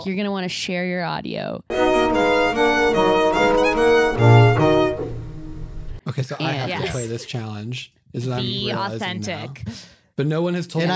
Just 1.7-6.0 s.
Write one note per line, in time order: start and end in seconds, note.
1.70 1.92 B3
1.70 2.53 D#4
1.70 2.10 F#4
1.70 2.11 D#5
1.92 2.13 A#3
2.10 2.52 G#3
2.10 2.51 B4
2.10 2.55 F5
2.52 2.93 A#3
2.52 2.92 D4
2.52 3.35 A#4
2.52 2.93 F#5
2.92 3.35 F#3
2.92 4.15 D#4
2.92 3.32 D#5
3.32 3.75 G#3
3.32 3.73 B4
3.32 3.53 F5
3.57 3.64 F#5
3.64 3.74 G#5
3.73 4.15 A#3
3.73 4.14 A#4
3.73 4.17 F#5
4.16 4.57 A#2
4.16 4.54 D4
4.16 4.56 G#4
4.16 4.58 F5
4.54 4.99 D#3
4.54 4.94 D#4
4.54 4.97 F#4
4.54 4.99 D#5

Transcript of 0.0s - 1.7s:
you're gonna want to share your audio.